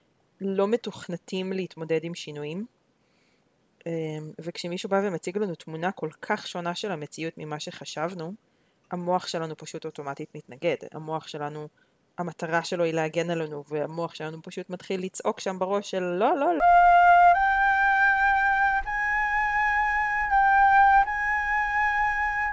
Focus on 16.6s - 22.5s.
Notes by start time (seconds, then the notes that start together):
16.60 F5
17.33 G5
18.85 G#5
20.30 G5
21.04 G#5